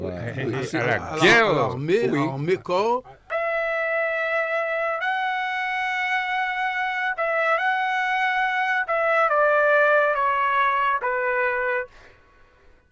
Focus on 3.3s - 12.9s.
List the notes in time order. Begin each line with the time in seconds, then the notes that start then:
3.30 E5
5.00 F#5
7.17 E5
7.57 F#5
8.87 E5
9.29 D5
10.14 C#5
11.01 B4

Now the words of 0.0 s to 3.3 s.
Ouais. à- Ah, à c'est- la guerre, armée, oui. corps